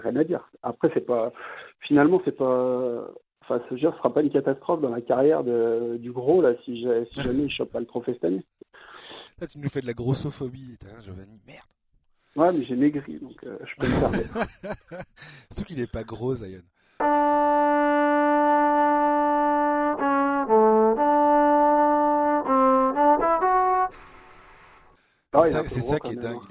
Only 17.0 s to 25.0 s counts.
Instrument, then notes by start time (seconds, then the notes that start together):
trombone
17.00 D4
19.99 C#4
20.47 A3
20.96 D4
22.46 C4
22.94 D4
23.20 E4
23.41 F#4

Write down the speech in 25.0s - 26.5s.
Ah, c'est ça, qui est dingue.